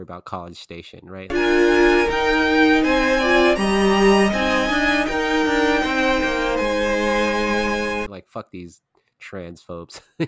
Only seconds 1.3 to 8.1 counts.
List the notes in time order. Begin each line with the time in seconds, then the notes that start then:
1.30 D4 F4 A#4 G#5
2.08 D#4 G5
2.83 C4 C5 G#5
3.20 F4 D5
3.55 G3 G4 D#5 A#5
4.32 C4 D#4 G#5
4.69 D4
5.06 D#4 A#4 G5
5.45 D4
5.82 C4 C5
6.23 A#3
6.57 G#3 G#5